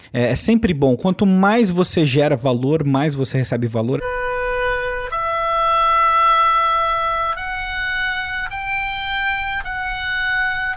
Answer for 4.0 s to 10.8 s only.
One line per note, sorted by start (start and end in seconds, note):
4.00 5.11 B4
5.11 7.36 E5
7.36 8.49 F#5
8.50 9.63 G5
9.63 10.76 F#5